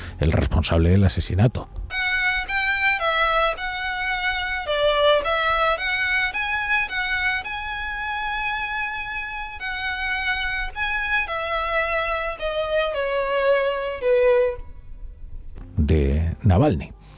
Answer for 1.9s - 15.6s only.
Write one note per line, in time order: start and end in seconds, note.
1.90 2.45 F#5
2.48 2.99 G5
2.99 3.54 E5
3.57 4.66 F#5
4.66 5.21 D5
5.24 5.77 E5
5.77 6.32 F#5
6.33 6.88 G#5
6.88 7.43 F#5
7.44 9.59 G#5
9.59 10.69 F#5
10.74 11.27 G#5
11.27 12.37 E5
12.39 12.94 D#5
12.94 14.01 C#5
14.01 14.56 B4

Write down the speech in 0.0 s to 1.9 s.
el responsable del asesinato